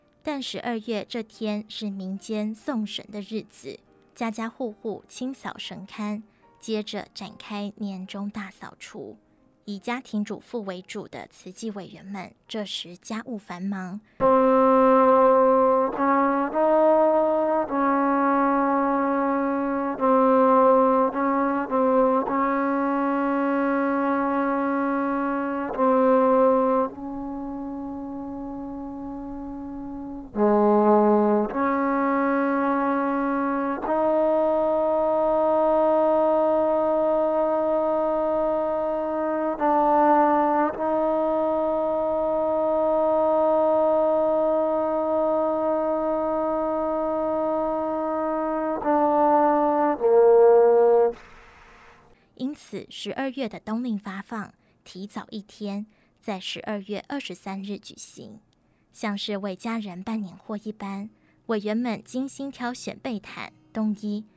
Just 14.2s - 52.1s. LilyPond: \new Staff \with { instrumentName = "trombone" } { \time 4/4 \tempo 4 = 52 c'4. cis'8 dis'4 cis'4~ | cis'4 c'4 cis'8 c'8 cis'4~ | cis'2 c'4 cis'4~ | cis'2 gis4 cis'4~ |
cis'4 dis'2.~ | dis'2 d'4 dis'4~ | dis'1~ | dis'2 d'4 ais4 | }